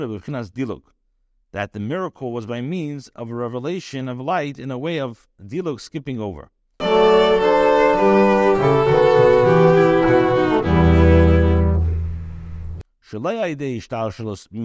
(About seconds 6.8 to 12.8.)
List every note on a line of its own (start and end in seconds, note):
6.80 7.97 F#3
6.80 7.40 A3
6.80 7.99 A4
6.80 7.39 D5
7.40 8.57 D4
7.40 7.96 C5
7.96 8.56 G3
7.96 8.85 G4
7.96 8.55 B4
8.57 8.87 C#3
8.57 8.86 E4
8.57 9.44 A4
8.85 9.16 D#3
8.85 10.49 B3
8.85 9.73 F#4
9.16 9.44 B2
9.44 10.03 E3
9.44 10.03 G4
9.75 10.34 E4
10.05 10.63 B2
10.05 10.63 F#4
10.35 10.62 D#4
10.49 10.63 A3
10.62 11.81 E2
10.62 11.81 G3
10.62 11.80 B3
10.62 11.80 E4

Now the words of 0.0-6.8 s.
that the miracle was by means of a revelation of light in a way of dilog skipping over.